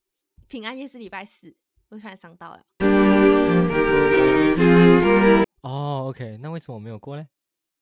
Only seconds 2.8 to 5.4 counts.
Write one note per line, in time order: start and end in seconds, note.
2.80 3.46 G3
2.80 4.10 A#3
2.80 3.69 D4
2.80 3.68 G4
3.47 3.69 F3
3.68 3.90 D#3
3.68 4.57 G4
3.68 4.57 A#4
3.90 4.12 D3
4.10 4.36 C3
4.10 4.55 D#4
4.36 4.55 D#3
4.55 5.00 F3
4.55 5.01 C4
4.55 5.24 F4
4.55 5.02 G#4
5.02 5.44 G3
5.02 5.44 A#3
5.02 5.44 A#4
5.24 5.44 E4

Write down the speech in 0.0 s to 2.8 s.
平安夜是礼拜四。我突然想到了，